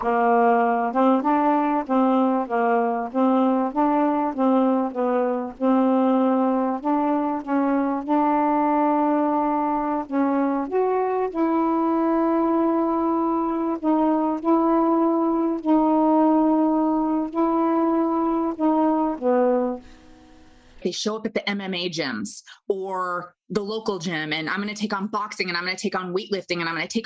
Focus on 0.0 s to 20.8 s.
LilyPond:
\new Staff \with { instrumentName = "saxophone" } { \time 4/4 \tempo 4 = 97 ais4. c'8 d'4 c'4 | ais4 c'4 d'4 c'4 | b4 c'2 d'4 | cis'4 d'2.~ |
d'16 cis'4 fis'4 e'4.~ e'16~ | e'2~ e'16 dis'4 e'8.~ | e'4~ e'16 dis'2~ dis'8. | e'2 dis'4 b4 | }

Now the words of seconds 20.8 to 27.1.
They show up at the MMA gyms or the local gym and I'm going to take on boxing and I'm going to take on weightlifting and I'm going to take